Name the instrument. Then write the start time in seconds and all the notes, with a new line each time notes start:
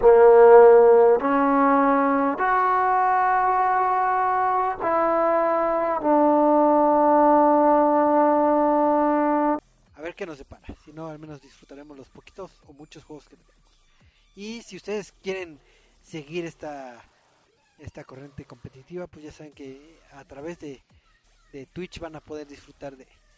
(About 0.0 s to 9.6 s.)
trombone
0.01 A#3
1.19 C#4
2.38 F#4
4.82 E4
6.01 D4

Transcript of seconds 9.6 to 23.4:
a ver qué nos depara. Si no, al menos disfrutaremos los poquitos o muchos juegos que tenemos. Y si ustedes quieren seguir esta esta corriente competitiva, pues ya saben que a través de, de Twitch van a poder disfrutar de,